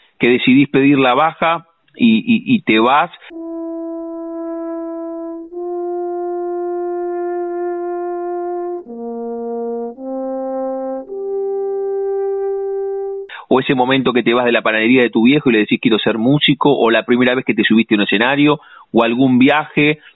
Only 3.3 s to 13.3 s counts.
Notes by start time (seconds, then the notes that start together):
3.30 E4
5.51 F4
8.86 A#3
9.95 C4
11.07 G4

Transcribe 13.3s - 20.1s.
o ese momento que te vas de la panadería de tu viejo y le decís quiero ser músico, o la primera vez que te subiste a un escenario, o algún viaje,